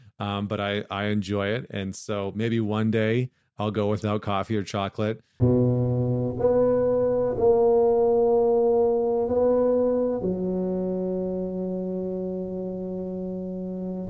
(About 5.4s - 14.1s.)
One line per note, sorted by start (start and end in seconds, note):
5.40 6.36 B2
6.39 7.36 B3
7.37 9.28 A#3
9.28 10.21 B3
10.21 14.08 F#3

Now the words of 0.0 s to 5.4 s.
Um, but I I enjoy it, and so maybe one day I'll go without coffee or chocolate.